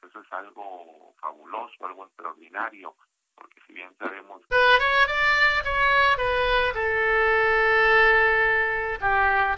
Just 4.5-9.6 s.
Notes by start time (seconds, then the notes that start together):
4.51 B4
4.79 C#5
5.07 D5
5.64 C#5
6.17 B4
6.74 A4
9.00 G4